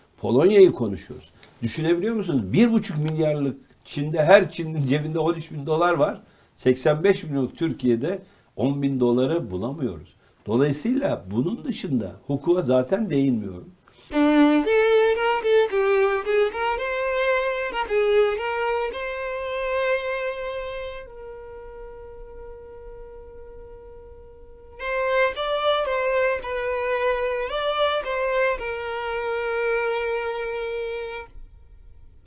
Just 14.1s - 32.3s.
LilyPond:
\new Staff \with { instrumentName = "violin" } { \time 4/4 \tempo 4 = 112 d'4 a'4 ais'8 a'8 g'4 | gis'8 ais'8 c''4.~ c''16 ais'16 gis'4 | ais'4 c''2.~ | c''4 ais'2.~ |
ais'1 | c''4 d''4 c''4 b'4~ | b'4 d''4 c''4 ais'4~ | ais'1 | }